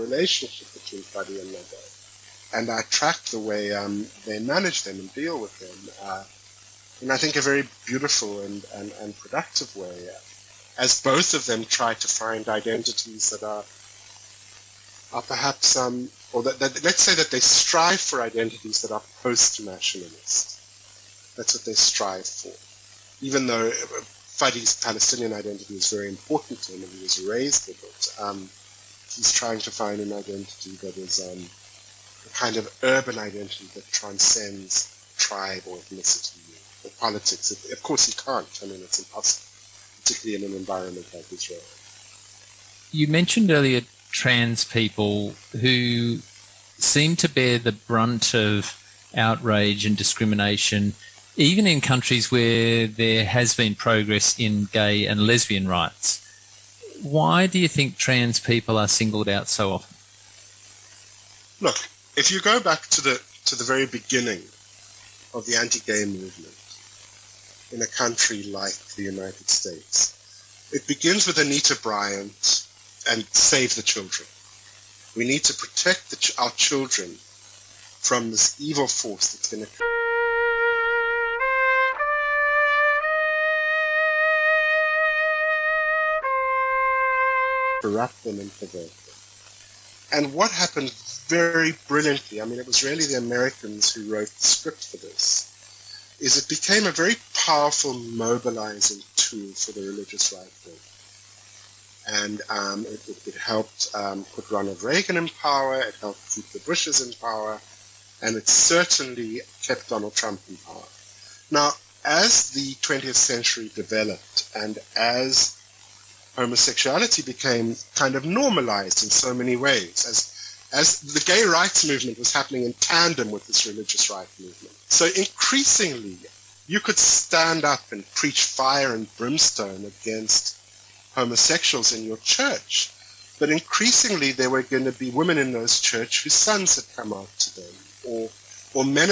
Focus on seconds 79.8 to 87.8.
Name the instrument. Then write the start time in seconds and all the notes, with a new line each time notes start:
trumpet
79.80 A#4
81.39 C5
81.98 D5
83.00 D#5
86.22 C5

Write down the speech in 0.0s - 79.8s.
relationship between Fadi and Nadav. And I track the way um, they manage them and deal with them uh, in, I think, a very beautiful and, and, and productive way, as both of them try to find identities that are, are perhaps, um, or that, that, let's say that they strive for identities that are post-nationalist. That's what they strive for. Even though Fadi's Palestinian identity is very important to him and he was raised with it, um, he's trying to find an identity that is um, a kind of urban identity that transcends tribe or ethnicity or politics. Of course he can't. I mean, it's impossible, particularly in an environment like Israel. You mentioned earlier trans people who seem to bear the brunt of outrage and discrimination even in countries where there has been progress in gay and lesbian rights. Why do you think trans people are singled out so often? Look, if you go back to the to the very beginning of the anti-gay movement in a country like the United States, it begins with Anita Bryant and Save the Children. We need to protect ch- our children from this evil force that's going to